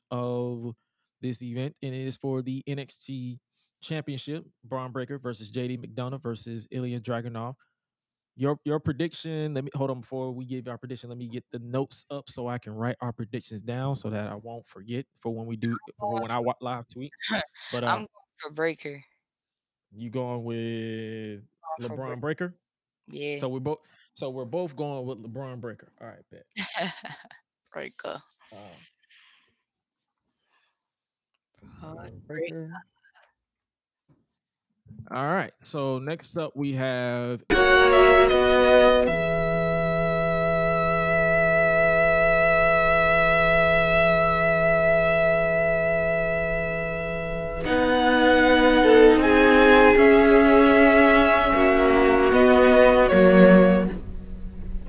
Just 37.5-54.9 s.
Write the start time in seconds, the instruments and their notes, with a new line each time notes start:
37.50 cello A#3, viola F#4, violin C#5 F#5
37.92 violin E5
38.27 cello B3, violin B4 D#5
39.06 cello E3, viola G#4, violin E5
47.64 cello B3, viola D#4, violin F#5
48.83 violin A4
49.17 cello C4, violin G#4 G#5
49.96 cello C#4, viola C#4, violin E5
51.54 cello A#3, violin F#4
52.32 viola B3, cello B3, violin D#5
53.08 cello F#3, viola A#3, violin C#5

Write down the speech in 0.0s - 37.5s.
of this event, and it is for the NXT Championship: Bron Breakker versus JD McDonagh versus Ilja Dragunov. Your your prediction. Let me hold on before we give our prediction. Let me get the notes up so I can write our predictions down so that I won't forget for when we do for when I live tweet. But uh, I'm going for Breakker. you going with Going LeBron Breakker? Yeah. So we both so we're both going with LeBron Breakker. All right, bet. Breakker. Um, Bron Breakker. All right. So next up we have